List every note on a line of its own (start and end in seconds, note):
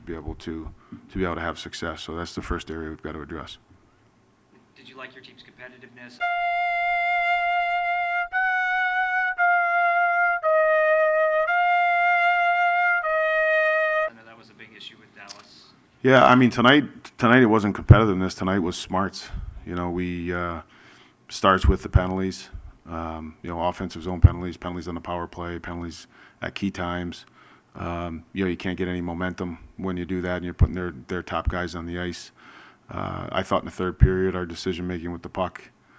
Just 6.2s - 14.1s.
6.20 8.29 F5
8.31 9.36 F#5
9.37 10.42 F5
10.42 11.46 D#5
11.46 13.03 F5
13.03 14.08 D#5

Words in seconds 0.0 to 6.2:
be able to to be able to have success. So that's the first area we've got to address. Did you like your team's competitiveness?